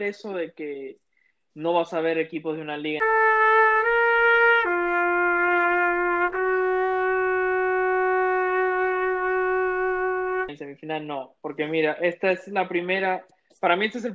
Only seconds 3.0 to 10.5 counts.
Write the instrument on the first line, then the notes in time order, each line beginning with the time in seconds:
trumpet
3.00 A4
3.83 A#4
4.65 F4
6.33 F#4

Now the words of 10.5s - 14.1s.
en semifinal, no, porque mira, esta es la primera, para mí este es el